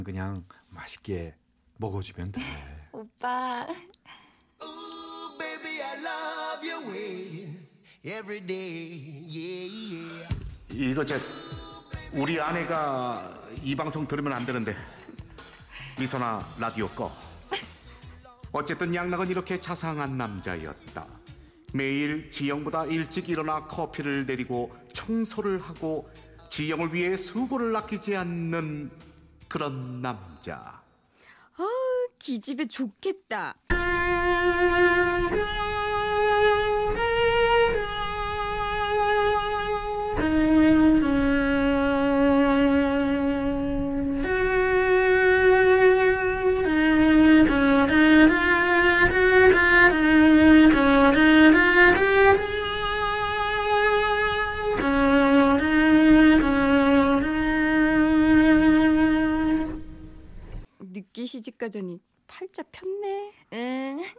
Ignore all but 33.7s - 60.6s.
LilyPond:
\new Staff \with { instrumentName = "cello" } { \time 4/4 \tempo 4 = 74 f'2 gis'2 | ais'4 gis'2. | dis'4 cis'2.~ | cis'4 fis'2. |
dis'4 cis'8 dis'8 f'4 fis'8 f'8 | dis'4 cis'8 dis'8 f'8 g'8 gis'4~ | gis'2 cis'4 dis'4 | cis'4 dis'2. | }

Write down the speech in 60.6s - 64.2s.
늦게 시집 가자니 팔자 폈네. 응,